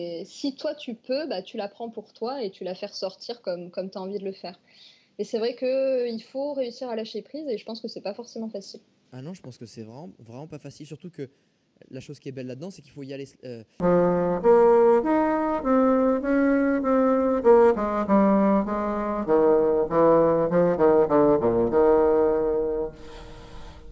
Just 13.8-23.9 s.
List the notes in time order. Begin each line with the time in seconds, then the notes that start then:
13.80 F3
14.42 A#3
15.02 D#4
15.63 C4
16.21 C#4
16.82 C4
17.43 A#3
17.75 G#3
18.07 G3
18.65 G#3
19.25 D#3
19.89 E3
20.49 F3
20.77 D#3
21.08 D3
21.40 A#2
21.70 D#3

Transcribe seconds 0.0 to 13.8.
et si toi tu peux, bah tu la prends pour toi et tu la fais ressortir comme comme tu as envie de le faire. Et c'est vrai que il faut réussir à lâcher prise et je pense que c'est pas forcément facile. Ah non, je pense que c'est vraiment, vraiment pas facile. Surtout que la chose qui est belle là-dedans, c'est qu'il faut y aller euh,